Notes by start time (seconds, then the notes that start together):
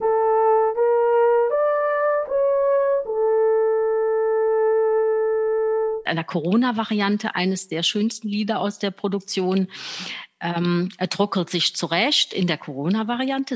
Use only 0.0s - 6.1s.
0.00 A4
0.75 A#4
1.50 D5
2.28 C#5
3.05 A4